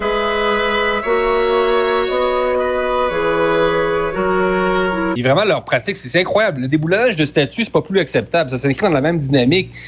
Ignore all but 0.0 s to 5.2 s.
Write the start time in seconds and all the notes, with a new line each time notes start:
0.00 G#3 G#4 B4 E5
1.02 A#3 F#4 C#5
2.07 B3 D#5
2.58 B4
3.09 E3 G#4 C#5
4.12 F#3 F#4 A#4
4.92 E4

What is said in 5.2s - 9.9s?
vraiment, leur pratique, c'est incroyable. Le déboulonnage de statues, c'est pas plus acceptable. Ça s'inscrit dans la même dynamique.